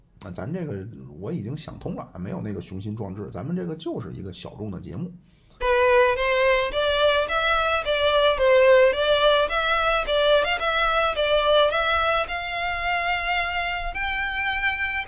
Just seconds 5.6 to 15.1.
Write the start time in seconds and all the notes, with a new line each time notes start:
5.60 B4
6.16 C5
6.71 D5
7.28 E5
7.85 D5
8.38 C5
8.92 D5
9.49 E5
10.06 D5
10.44 F5
10.59 E5
11.15 D5
11.71 E5
12.28 F5
13.94 G5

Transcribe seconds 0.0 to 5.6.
啊，咱这个我已经想通了，没有那个雄心壮志，咱们这个就是一个小众的节目，